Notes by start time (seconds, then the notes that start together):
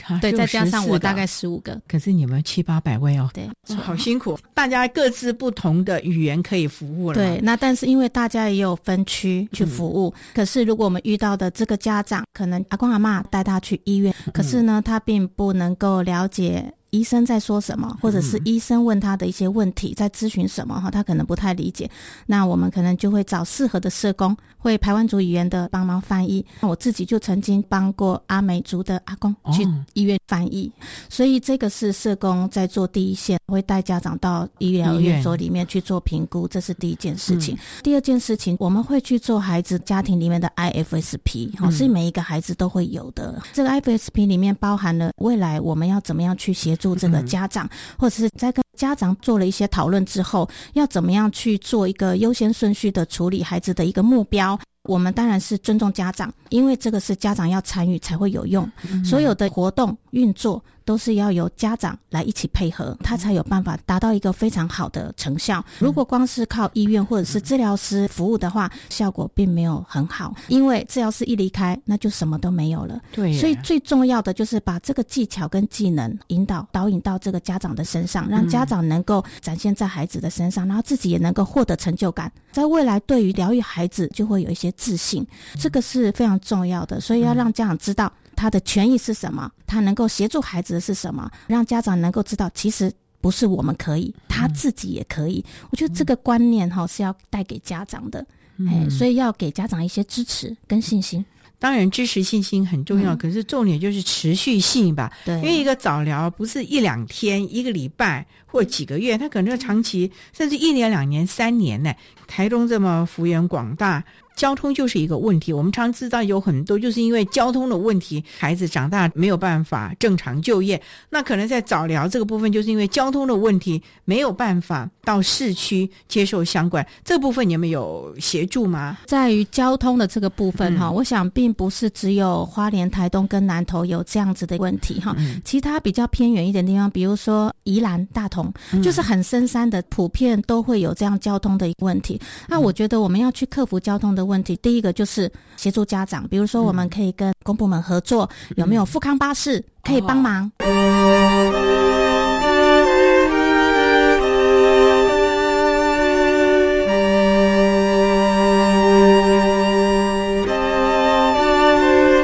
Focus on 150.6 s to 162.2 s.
150.60 G3 G4 D5 A#5
151.50 C4 D#5 A5
152.41 D4 F#4 D5
152.84 D#4 C5
153.28 G4 A#4 G5
153.74 D4
154.18 C4 D#5 A5
155.08 D4 D5
155.97 F#4
156.85 G3 G4 A#5
160.46 C4 D#5 A5
161.34 D4 F#4 D5
161.81 C5